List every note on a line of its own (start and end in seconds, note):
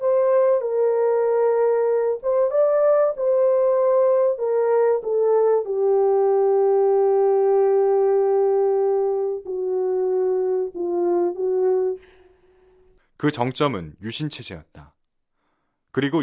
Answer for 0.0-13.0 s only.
0.00 0.61 C5
0.61 2.18 A#4
2.22 2.50 C5
2.50 3.13 D5
3.16 4.38 C5
4.38 5.01 A#4
5.03 5.65 A4
5.65 9.44 G4
9.45 10.71 F#4
10.75 11.35 F4
11.35 11.98 F#4